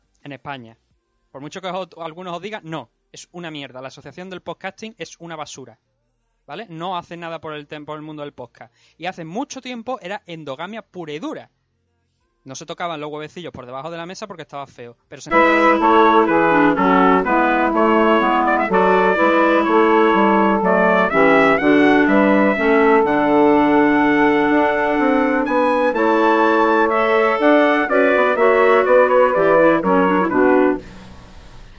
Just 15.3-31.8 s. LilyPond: <<
  \new Staff \with { instrumentName = "trumpet" } { \time 4/4 \tempo 4 = 124 e''4 cis''4 b'4 a'4 | b'4 cis''4. d''16 e''16 d''4~ | d''4 cis''2 d''4 | e''4 fis''4 e''2 |
fis''1~ | fis''4 gis''4 a''2 | e''4 fis''4 d''4 e''4 | d''8 cis''8 d''4 cis''4 b'4 | }
  \new Staff \with { instrumentName = "saxophone" } { \time 4/4 b'4 a'4 gis'4 fis'4 | e'2. a'4 | b'4 a'2. | g'4 fis'4 b'4 a'4~ |
a'1~ | a'4 b'4 cis''2~ | cis''4 d''4 fis'4 cis''4 | b'2 ais'4 fis'4 | }
  \new Staff \with { instrumentName = "clarinet" } { \time 4/4 e'2~ e'8 d'8 cis'4 | b4 a4 b4 fis'4 | e'2. a4 | cis'4 d'2 cis'4 |
d'1~ | d'2 e'2 | a'2 b'4 fis'4~ | fis'4 g'8 e'8 cis'8 d'16 e'16 d'4 | }
  \new Staff \with { instrumentName = "bassoon" } { \time 4/4 gis4 a4 e4 fis4 | gis4 a4 gis4 fis4 | gis4 a4 g4 fis4 | e4 d4 g4 a4 |
d2. d'4 | c'4 b4 a2~ | a4 d'4 cis'8 b8 ais4 | b4 e4 fis4 b,4 | }
>>